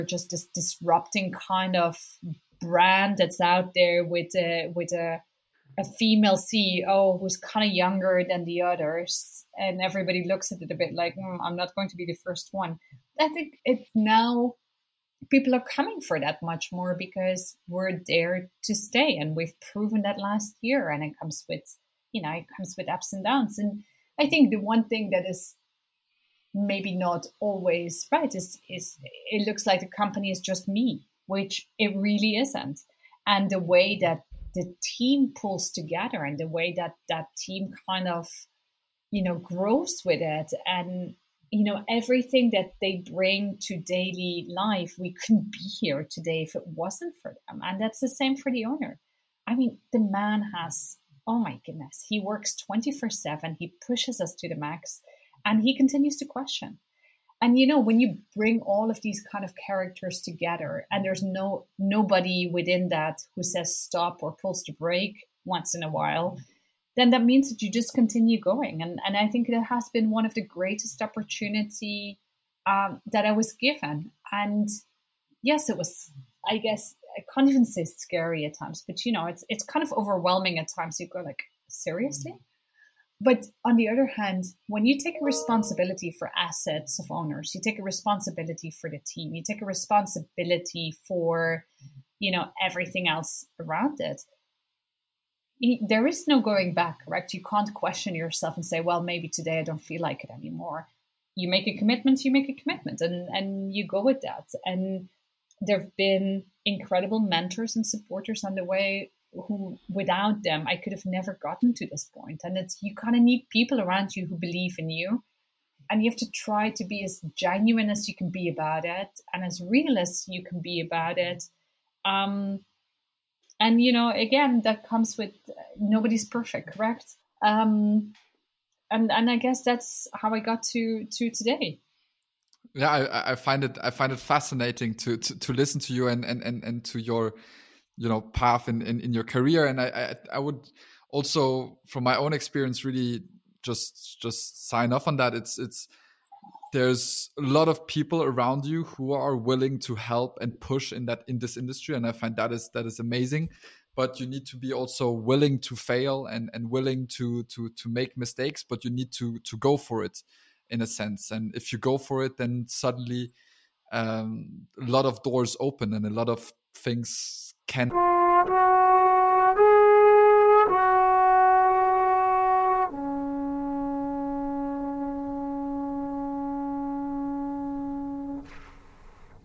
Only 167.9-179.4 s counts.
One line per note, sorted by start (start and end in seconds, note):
167.90 168.46 F4
168.46 169.56 F#4
169.56 170.67 G#4
170.68 172.89 F#4
172.89 178.45 C#4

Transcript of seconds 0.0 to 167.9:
just this disrupting kind of brand that's out there with a with a a female CEO who's kind of younger than the others, and everybody looks at it a bit like, mm, I'm not going to be the first one. I think it's now people are coming for that much more because we're there to stay, and we've proven that last year. And it comes with, you know, it comes with ups and downs. And I think the one thing that is maybe not always right is is it looks like the company is just me, which it really isn't. And the way that the team pulls together and the way that that team kind of you know grows with it. And you know everything that they bring to daily life we couldn't be here today if it wasn't for them. And that's the same for the owner. I mean the man has oh my goodness he works 24 7 he pushes us to the max and he continues to question and you know when you bring all of these kind of characters together and there's no nobody within that who says stop or pulls the brake once in a while then that means that you just continue going. And and i think it has been one of the greatest opportunity um, that i was given. And yes it was i guess i can't even say scary at times but you know it's it's kind of overwhelming at times. You go like seriously but on the other hand, when you take a responsibility for assets of owners, you take a responsibility for the team, you take a responsibility for, you know, everything else around it. There is no going back, correct? You can't question yourself and say, well, maybe today I don't feel like it anymore. You make a commitment, you make a commitment, and, and you go with that. And there have been incredible mentors and supporters on the way who without them I could have never gotten to this point. And it's you kind of need people around you who believe in you. And you have to try to be as genuine as you can be about it and as real as you can be about it. Um, and you know, again, that comes with uh, nobody's perfect, correct? Um, and and I guess that's how I got to to today. Yeah, I, I find it I find it fascinating to to, to listen to you and, and and and to your you know path in in, in your career. And I, I, I would also from my own experience really just just sign off on that. It's it's there's a lot of people around you who are willing to help and push in that in this industry. And i find that is that is amazing. But you need to be also willing to fail and and willing to to to make mistakes. But you need to to go for it in a sense. And if you go for it then suddenly um, a lot of doors open and a lot of things can